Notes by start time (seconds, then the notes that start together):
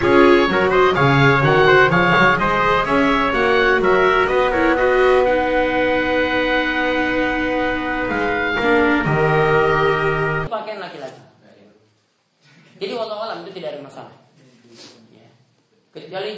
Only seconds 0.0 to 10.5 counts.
0.00 C#4 F4 G#4 C#5
0.48 F#3 F#4 A#4
0.69 C5 D#5
0.95 C#3 G#4 C#5 F5
1.42 D#3 F#4 F#5
1.67 C5
1.89 F3 G#4 C#5 F5
2.16 F#3
2.38 G#3 C5 D#5
2.84 C#4 C#5 E5
3.32 A#3 F#4 F#5
3.80 F#3 A#4 E5
4.27 B3 B4 D#5
4.50 E4 A#4 C#5
4.76 F#4 B4 D#5
5.24 D#4 F#5
8.08 G#3 F5
8.55 A#3 A#4
8.62 D4
9.04 D#3 G4 D#5